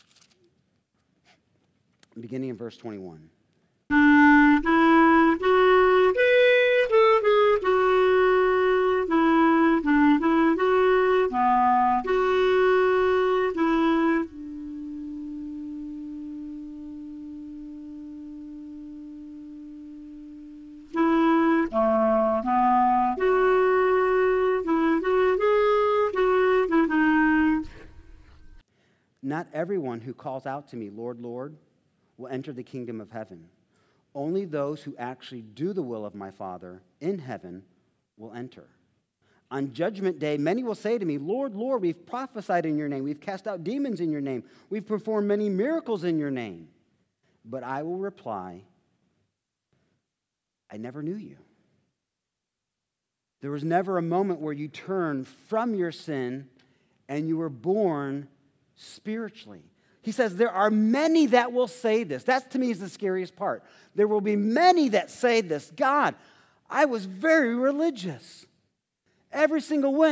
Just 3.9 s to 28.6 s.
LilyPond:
\new Staff \with { instrumentName = "clarinet" } { \time 4/4 \tempo 4 = 81 d'4 e'4 fis'4 b'4 | a'8 gis'8 fis'2 e'4 | d'8 e'8 fis'4 b4 fis'4~ | fis'4 e'4 d'2~ |
d'1~ | d'2. e'4 | a4 b4 fis'2 | e'8 fis'8 gis'4 fis'8. e'16 dis'4 | }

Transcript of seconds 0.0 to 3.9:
Beginning in verse 21.